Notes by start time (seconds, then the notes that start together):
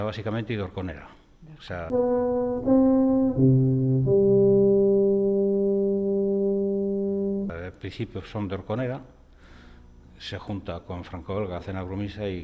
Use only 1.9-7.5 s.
1.90 B3
2.65 C4
3.36 C3
4.05 G3